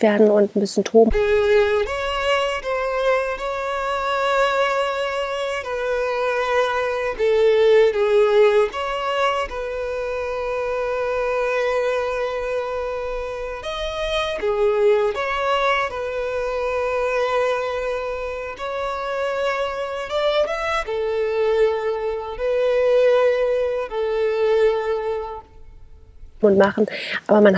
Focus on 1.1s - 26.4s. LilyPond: \new Staff \with { instrumentName = "violin" } { \time 4/4 \tempo 4 = 79 gis'4 cis''4 c''4 cis''4~ | cis''2 b'2 | a'4 gis'4 cis''4 b'4~ | b'1~ |
b'8 dis''4 gis'4 cis''4 b'8~ | b'2. cis''4~ | cis''4 d''8 e''8 a'2 | b'2 a'2 | }